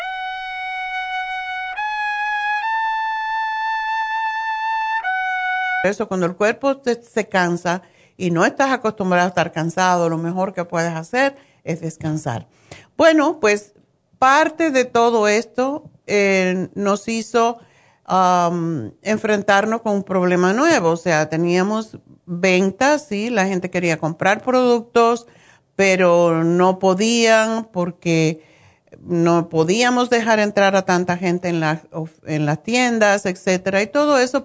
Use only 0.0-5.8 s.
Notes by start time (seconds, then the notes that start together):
0.00 F#5
1.75 G#5
2.62 A5
5.03 F#5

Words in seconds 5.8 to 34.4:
eso cuando el cuerpo se cansa y no estás acostumbrado a estar cansado, lo mejor que puedes hacer es descansar. Bueno, pues parte de todo esto eh, nos hizo um, enfrentarnos con un problema nuevo, o sea, teníamos ventas, sí, la gente quería comprar productos, pero no podían porque no podíamos dejar entrar a tanta gente en, en las tiendas, etcétera, y todo eso